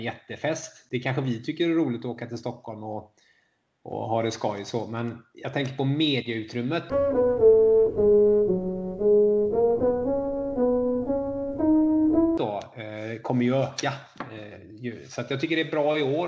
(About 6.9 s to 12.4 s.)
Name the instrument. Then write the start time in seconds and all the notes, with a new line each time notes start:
tuba
6.90 C#4
7.13 B3
7.38 A3
7.96 G#3
8.46 F#3
8.98 G#3
9.52 A#3
9.80 B3
10.04 C#4
10.55 B3
11.05 C#4
11.59 D#4
12.13 E4